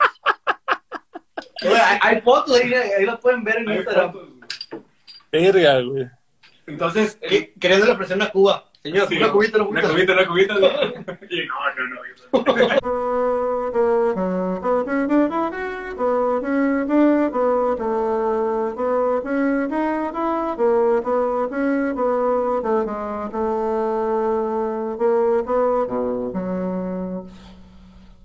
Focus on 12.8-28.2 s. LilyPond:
\new Staff \with { instrumentName = "bassoon" } { \time 4/4 \tempo 4 = 133 b2 ais4 fis4 | b8 cis'8 d'8 e'8 fis'4 b4 | cis'4 d'4 b4 a4~ | a4~ a16 b4 cis'4 dis'8.~ |
dis'16 e'4 ais4 b4 cis'8.~ | cis'16 b4. a8 gis4 a8.~ | a2. ais4 | b4 b,4 fis2 | }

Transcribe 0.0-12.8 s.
Hay, hay fotos ahí, ahí lo pueden ver en Instagram. Verga, güey. Entonces, eh, Que- Queriéndole ofrecer una cuba. Señor, sí, una cubita, una una cubita. cubita, una cubita. Y no, no,